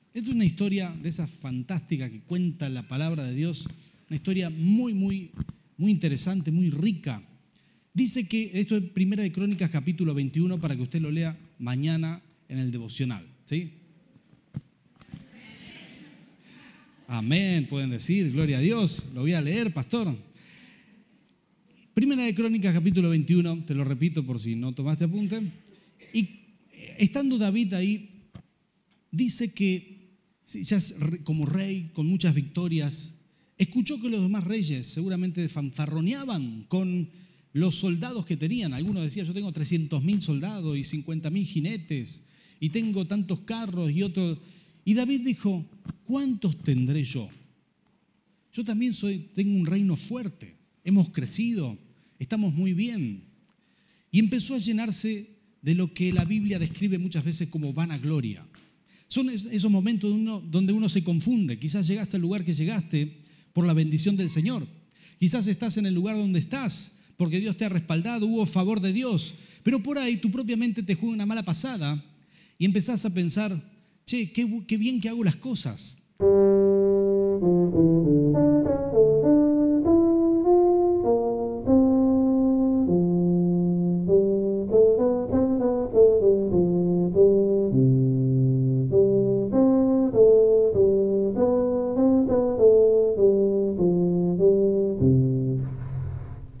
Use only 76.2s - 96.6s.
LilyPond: \new Staff \with { instrumentName = "tuba" } { \time 4/4 \tempo 4 = 99 g2 f8 e8 d8 d'8 | cis'8 a8 d'4 e'4 f'4 | ais4 c'2 f4~ | f4 g4 a8 b8 c'8 b8 |
a8 g8 f4 g4 c4~ | c4 g4 c'4 a4 | g4 b4 c'8 b8 a4 | g4 f4 g4 c4 | }